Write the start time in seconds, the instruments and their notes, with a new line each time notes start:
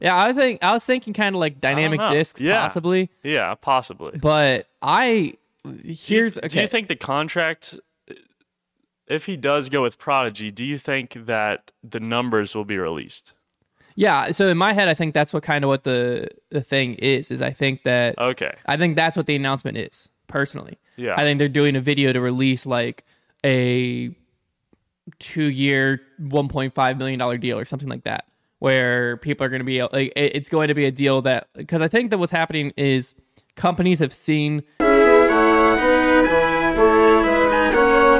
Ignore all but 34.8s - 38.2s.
34.80 bassoon C#4, cello E4, viola G#4, trumpet E5
35.02 bassoon B3
35.28 bassoon A3, viola C#5, trumpet F#5
35.75 bassoon B3, cello D#4, viola B4
36.24 bassoon E3, cello E4, trumpet G#5
36.74 bassoon A3, viola A4, trumpet C#5
37.23 bassoon G#3, viola B4, trumpet E5
37.49 cello D#4, trumpet G#5
37.71 bassoon A#3, cello C#4, viola C#5, trumpet F#5